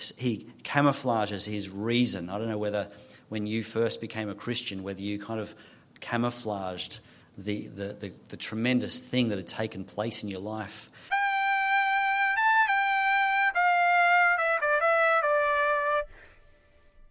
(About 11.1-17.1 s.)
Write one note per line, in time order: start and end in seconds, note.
11.10 12.36 G5
12.36 12.67 A5
12.67 13.53 G5
13.54 14.37 F5
14.37 14.59 E5
14.61 14.80 D5
14.80 15.22 E5
15.22 16.07 D5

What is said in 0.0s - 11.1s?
he camouflages his reason. I don't know whether when you first became a Christian, whether you kind of camouflaged the, the, the, the tremendous thing that had taken place in your life